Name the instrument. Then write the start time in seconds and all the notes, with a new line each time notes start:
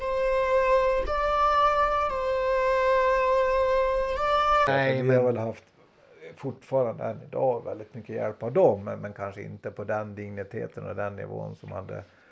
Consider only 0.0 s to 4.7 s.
viola
0.00 C5
1.06 D5
2.09 C5
4.16 D5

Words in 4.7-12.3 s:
Nej, vi men- har väl haft fortfarande än idag väldigt mycket hjälp av dem. Men, men kanske inte på den digniteten och den nivån som hade,